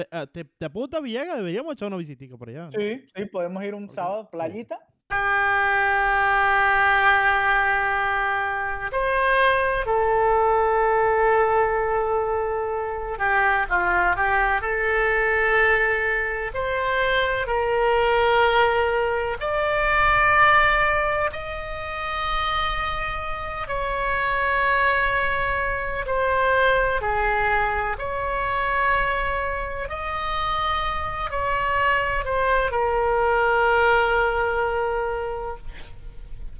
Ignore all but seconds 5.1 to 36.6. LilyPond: \new Staff \with { instrumentName = "oboe" } { \time 4/4 \tempo 4 = 63 g'1 | c''4 a'2.~ | a'8 g'8 f'8 g'8 a'2 | c''4 ais'2 d''4~ |
d''4 dis''2~ dis''8 cis''8~ | cis''2 c''4 gis'4 | cis''2 dis''4. cis''8~ | cis''8 c''8 ais'2. | }